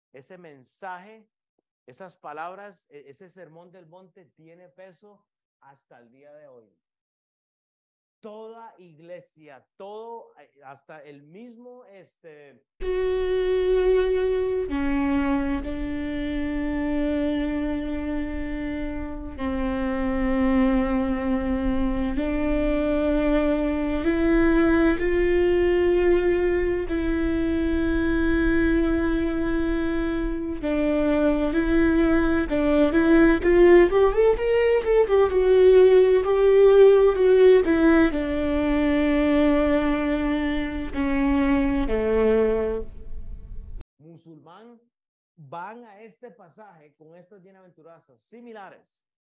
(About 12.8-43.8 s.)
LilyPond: \new Staff \with { instrumentName = "viola" } { \time 4/4 \tempo 4 = 64 fis'2 cis'4 d'4~ | d'2. c'4~ | c'2 d'2 | e'4 f'2 e'4~ |
e'2. d'4 | e'4 d'8 e'8 f'8 g'16 a'16 ais'8 a'16 g'16 | fis'4 g'4 fis'8 e'8 d'4~ | d'2 cis'4 a4 | }